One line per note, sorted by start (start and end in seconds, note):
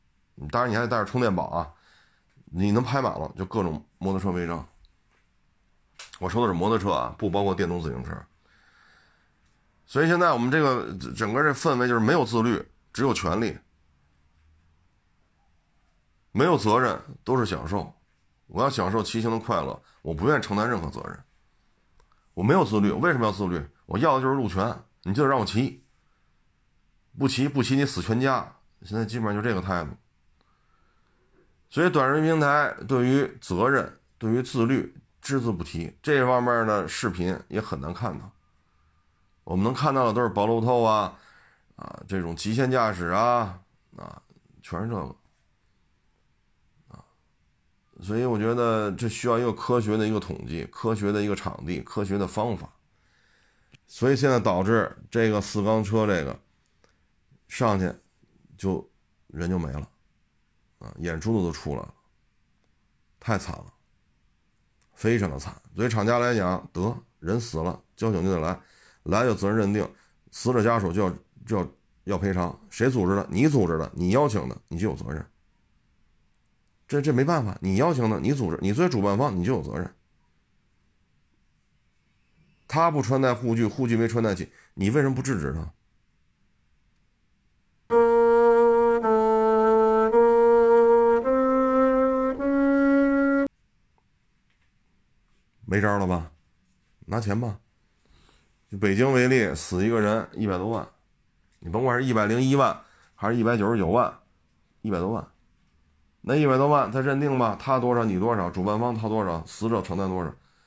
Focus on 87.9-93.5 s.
87.90 89.01 A#3
89.01 90.10 A3
90.10 91.21 A#3
91.22 92.33 C4
92.37 93.47 C#4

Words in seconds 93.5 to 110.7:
没招了吧？拿钱吧。就北京为例，死一个人一百多万，你甭管是一百零一万还是一百九十九万，一百多万，那一百多万他认定吧，他多少你多少，主办方掏多少，死者承担多少。